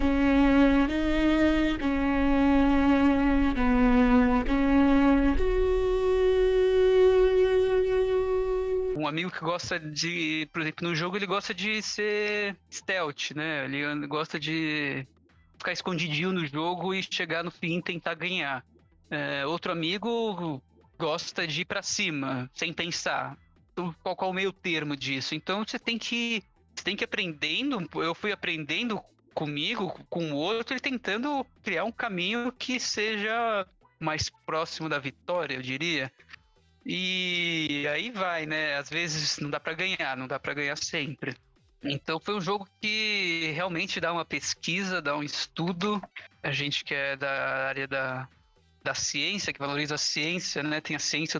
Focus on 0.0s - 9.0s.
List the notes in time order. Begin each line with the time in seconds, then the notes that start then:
0.00 C#4
0.88 D#4
1.80 C#4
3.55 B3
4.47 C#4
5.37 F#4